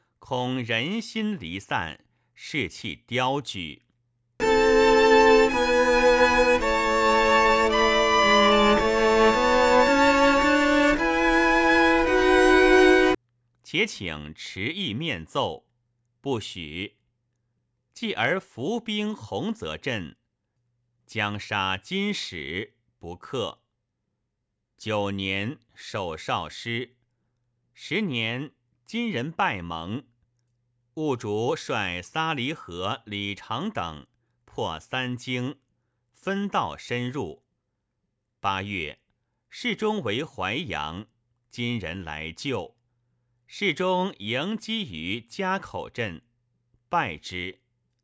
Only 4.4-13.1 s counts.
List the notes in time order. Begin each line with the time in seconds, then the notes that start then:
4.40 C4 E4 A4 A5
5.49 B3 B4 G#5
6.60 A3 C#5 A5
7.69 D5 B5
8.22 G#3
8.50 A5
8.78 A3 C#5
9.34 B3
9.87 C#4
10.42 D4
10.97 E4 B4 G#5
12.05 D#4 F#4 F#5